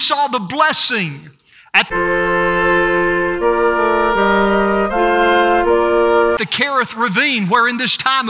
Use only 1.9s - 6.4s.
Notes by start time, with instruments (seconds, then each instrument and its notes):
1.90 bassoon F3, clarinet F4, oboe A4, flute C5
3.39 bassoon A#3, oboe A#4, flute D5
3.76 bassoon A3
4.14 bassoon G3, clarinet G4, flute D#5
4.89 bassoon A3, clarinet F4, oboe C5, flute F5
5.63 bassoon A#3, oboe A#4, flute D5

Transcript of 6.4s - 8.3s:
the Kerith ravine, where in this time